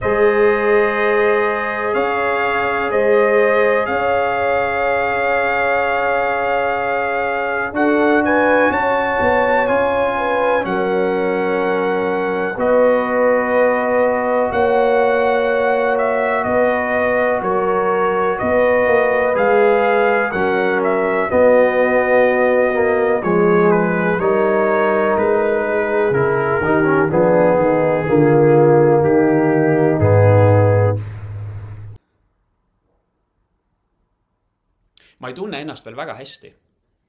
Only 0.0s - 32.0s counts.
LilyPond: <<
  \new Staff \with { instrumentName = "trumpet" } { \time 4/4 \tempo 4 = 62 dis''2 f''4 dis''4 | f''1 | fis''8 gis''8 a''4 gis''4 fis''4~ | fis''4 dis''2 fis''4~ |
fis''8 e''8 dis''4 cis''4 dis''4 | f''4 fis''8 e''8 dis''2 | cis''8 b'8 cis''4 b'4 ais'4 | gis'2 g'4 gis'4 | }
  \new Staff \with { instrumentName = "horn" } { \time 4/4 c''2 cis''4 c''4 | cis''1 | a'8 b'8 cis''4. b'8 ais'4~ | ais'4 b'2 cis''4~ |
cis''4 b'4 ais'4 b'4~ | b'4 ais'4 fis'2 | gis'4 ais'4. gis'4 g'8 | d'8 dis'8 f'4 dis'2 | }
  \new Staff \with { instrumentName = "trombone" } { \time 4/4 gis'1~ | gis'1 | fis'2 f'4 cis'4~ | cis'4 fis'2.~ |
fis'1 | gis'4 cis'4 b4. ais8 | gis4 dis'2 e'8 dis'16 cis'16 | b4 ais2 b4 | }
  \new Staff \with { instrumentName = "tuba" } { \time 4/4 gis2 cis'4 gis4 | cis'1 | d'4 cis'8 b8 cis'4 fis4~ | fis4 b2 ais4~ |
ais4 b4 fis4 b8 ais8 | gis4 fis4 b2 | f4 g4 gis4 cis8 dis8 | f8 dis8 d4 dis4 gis,4 | }
>>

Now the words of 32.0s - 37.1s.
ma ei tunne ennast veel väga hästi.